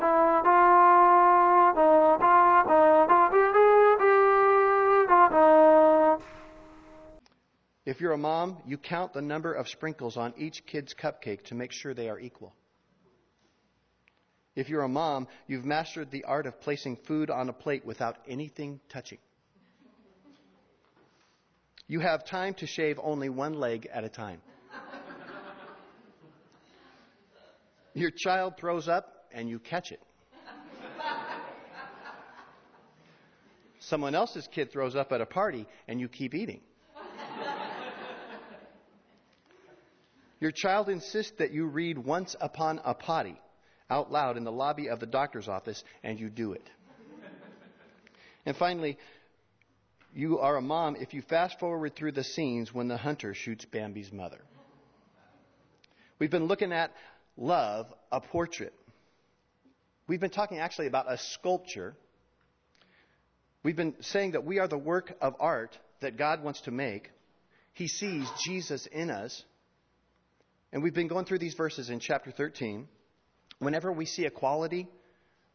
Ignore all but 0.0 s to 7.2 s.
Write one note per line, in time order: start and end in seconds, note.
0.00 0.44 E4
0.44 1.75 F4
1.75 2.19 D#4
2.21 2.65 F4
2.68 3.08 D#4
3.08 3.30 F4
3.31 3.53 G4
3.53 3.97 G#4
3.99 5.08 G4
5.08 5.30 F4
5.31 6.19 D#4